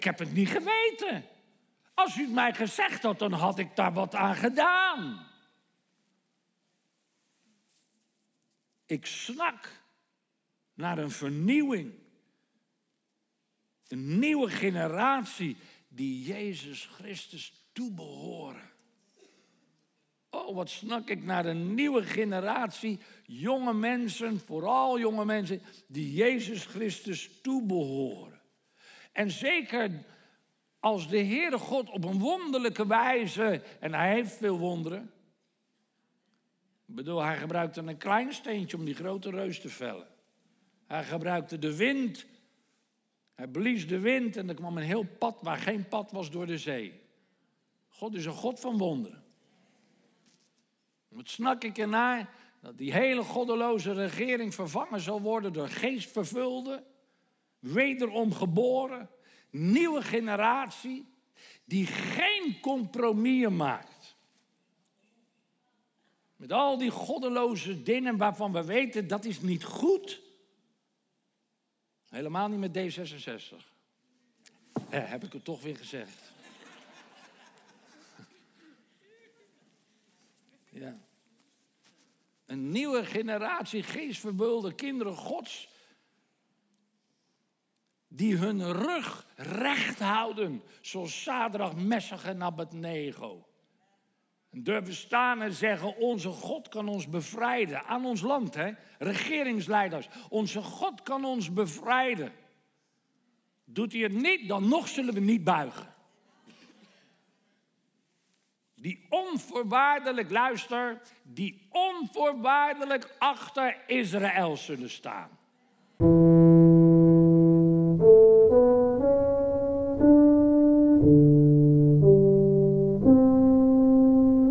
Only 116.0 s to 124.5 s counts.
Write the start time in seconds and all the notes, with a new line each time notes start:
116.00 E3
118.00 A3
118.50 B3
118.99 C#4
120.00 D4
121.02 D3
122.00 G3
123.05 C4